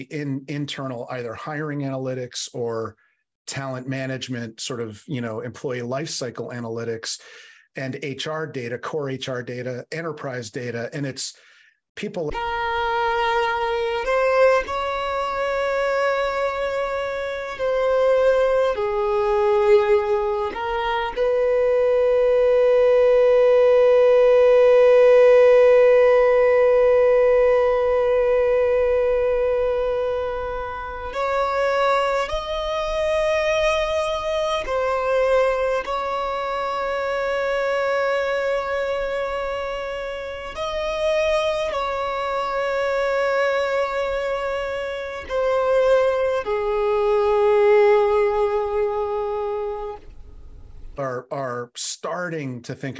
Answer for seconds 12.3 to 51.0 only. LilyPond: \new Staff \with { instrumentName = "violin" } { \time 4/4 \tempo 4 = 51 ais'4. c''8 cis''2~ | cis''8 c''4 gis'4. ais'8 b'8~ | b'1~ | b'1 |
cis''4 dis''2 c''4 | cis''1 | dis''4 cis''2. | c''4 gis'2. | }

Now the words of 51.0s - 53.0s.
are are starting to think